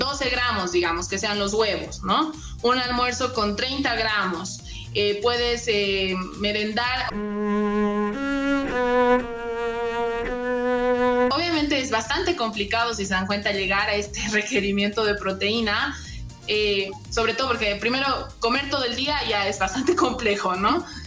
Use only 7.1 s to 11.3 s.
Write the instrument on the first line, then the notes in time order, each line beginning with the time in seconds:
cello
7.12 G#3
8.13 C#4
8.71 B3
9.20 A#3
10.27 B3